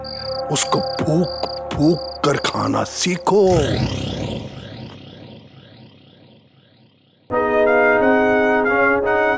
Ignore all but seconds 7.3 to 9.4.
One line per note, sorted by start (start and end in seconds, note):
7.30 7.99 B3
7.30 8.68 D#4
7.30 9.38 G#4
7.30 7.66 D#5
7.66 8.00 F5
8.00 8.69 C4
8.00 8.64 F#5
8.64 9.02 C#4
8.64 9.38 C#4
8.64 8.99 F5
9.03 9.37 D#4
9.03 9.38 F#5